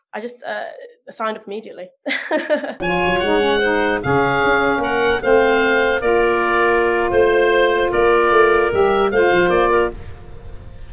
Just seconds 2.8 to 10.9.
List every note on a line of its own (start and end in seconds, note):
2.80 3.00 F3
2.80 3.23 F4
2.80 3.59 C#5
2.80 3.19 G#5
3.06 3.22 F#3
3.19 4.02 G#3
3.19 3.39 D#4
3.19 3.99 F#5
3.39 3.59 C#4
3.59 4.01 D#4
3.59 3.99 C5
4.01 4.43 C#3
4.01 5.20 C#4
4.01 4.79 G#4
4.01 4.82 F5
4.43 4.78 C#4
4.78 5.18 A#3
4.78 5.19 A#4
4.78 5.22 F#5
5.20 6.00 A3
5.20 6.00 C4
5.20 6.01 C5
5.20 6.01 F5
6.00 7.10 A#3
6.00 8.71 F4
6.00 7.10 A#4
6.00 7.11 D5
7.10 7.91 A3
7.10 7.90 C5
7.10 7.91 C5
7.90 8.30 A#3
7.90 9.10 A#4
7.90 8.72 D5
8.30 8.70 A3
8.71 9.11 G3
8.71 9.11 G4
8.71 9.11 E5
9.11 9.31 A3
9.11 9.93 F4
9.11 9.70 C5
9.11 9.49 F5
9.32 9.49 F3
9.49 9.89 A#3
9.49 9.89 D5
9.70 9.90 A#4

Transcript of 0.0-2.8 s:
I just uh, signed up immediately.